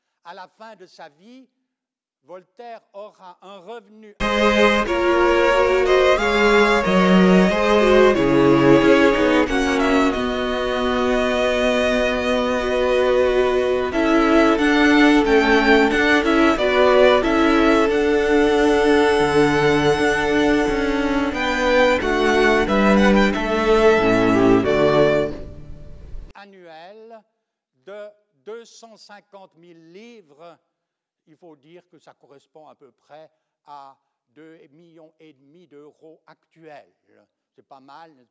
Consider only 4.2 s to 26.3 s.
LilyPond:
<<
  \new Staff \with { instrumentName = "violin" } { \time 4/4 \tempo 4 = 91 dis''4 cis''4. dis''8 f''4 | dis''2 cis''2 | fis''8 e''8 dis''2.~ | dis''2~ dis''8. e''4 fis''16~ |
fis''8. g''4 fis''8 e''8 d''4 e''16~ | e''8. fis''2.~ fis''16~ | fis''2 g''4 fis''4 | e''8 fis''16 g''16 e''2 d''4 | }
  \new Staff \with { instrumentName = "violin" } { \time 4/4 c''4 ais'4. c''8 cis''4~ | cis''4 c''4 gis'2 | fis'1~ | fis'8. b'2 a'4~ a'16~ |
a'2~ a'8. b'4 a'16~ | a'1~ | a'2 b'4 fis'4 | b'4 a'4. g'8 fis'4 | }
  \new Staff \with { instrumentName = "viola" } { \time 4/4 gis'4 f'4 fis'4 gis'4 | ais'4 gis'8 fis'8 e'4. dis'8 | cis'4 b2.~ | b8. fis'2 e'4 d'16~ |
d'8. cis'4 d'8 e'8 fis'4 e'16~ | e'8. d'2.~ d'16~ | d'1~ | d'2 cis'4 a4 | }
  \new Staff \with { instrumentName = "cello" } { \time 4/4 gis4 ais2 gis4 | fis4 gis4 cis4 cis'8 b8 | ais4 b2.~ | b2~ b8. cis'4 d'16~ |
d'8. a4 d'8 cis'8 b4 cis'16~ | cis'8. d'2 d4~ d16 | d'4 cis'4 b4 a4 | g4 a4 a,4 d4 | }
>>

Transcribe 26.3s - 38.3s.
annuel de 250 000 livres. Il faut dire que ça correspond à peu près à 2 millions et demi d'euros actuels. C'est pas mal, n'est-ce